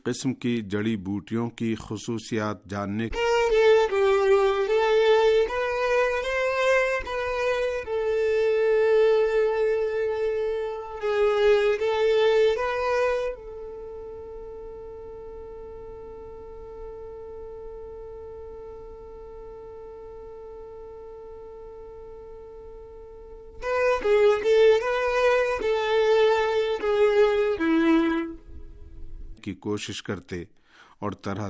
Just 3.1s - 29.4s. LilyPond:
\new Staff \with { instrumentName = "violin" } { \time 4/4 \tempo 4 = 76 ais'8 a'8 g'4 a'4 b'4 | c''4 b'4 a'2~ | a'2 gis'4 a'4 | b'4 a'2.~ |
a'1~ | a'1~ | a'2 b'8 gis'8 a'8 b'8~ | b'8 a'4. gis'4 e'4 | }